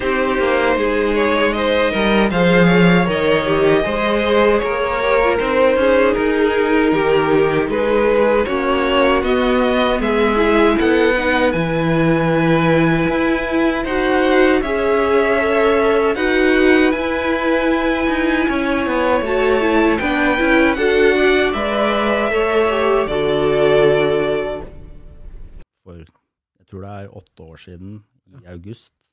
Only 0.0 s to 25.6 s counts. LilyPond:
<<
  \new Staff \with { instrumentName = "violin" } { \time 4/4 \tempo 4 = 78 c''4. cis''8 dis''4 f''4 | dis''2 cis''4 c''4 | ais'2 b'4 cis''4 | dis''4 e''4 fis''4 gis''4~ |
gis''2 fis''4 e''4~ | e''4 fis''4 gis''2~ | gis''4 a''4 g''4 fis''4 | e''2 d''2 | }
  \new Staff \with { instrumentName = "violin" } { \time 4/4 g'4 gis'4 c''8 ais'8 c''8 cis''8~ | cis''4 c''4 ais'4. gis'8~ | gis'4 g'4 gis'4 fis'4~ | fis'4 gis'4 a'8 b'4.~ |
b'2 c''4 cis''4~ | cis''4 b'2. | cis''2 b'4 a'8 d''8~ | d''4 cis''4 a'2 | }
  \new Staff \with { instrumentName = "viola" } { \time 4/4 dis'2. gis'4 | ais'8 g'8 gis'4. g'16 f'16 dis'4~ | dis'2. cis'4 | b4. e'4 dis'8 e'4~ |
e'2 fis'4 gis'4 | a'4 fis'4 e'2~ | e'4 fis'8 e'8 d'8 e'8 fis'4 | b'4 a'8 g'8 fis'2 | }
  \new Staff \with { instrumentName = "cello" } { \time 4/4 c'8 ais8 gis4. g8 f4 | dis4 gis4 ais4 c'8 cis'8 | dis'4 dis4 gis4 ais4 | b4 gis4 b4 e4~ |
e4 e'4 dis'4 cis'4~ | cis'4 dis'4 e'4. dis'8 | cis'8 b8 a4 b8 cis'8 d'4 | gis4 a4 d2 | }
>>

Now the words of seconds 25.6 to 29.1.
for jeg tror det er åtte år siden, i august,